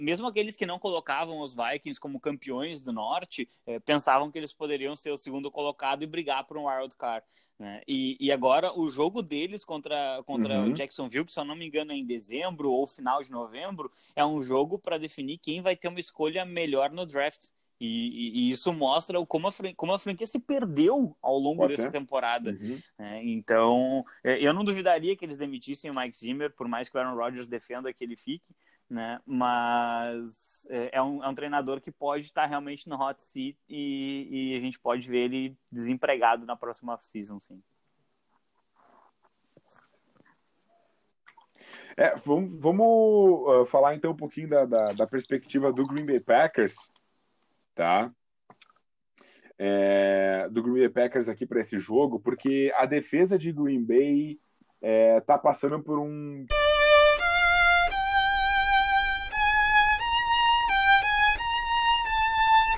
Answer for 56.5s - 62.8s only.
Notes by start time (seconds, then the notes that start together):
56.50 D5
57.19 F5
57.90 G5
59.31 G#5
59.99 A#5
60.68 G5
61.02 G#5
61.37 A#5
62.06 A5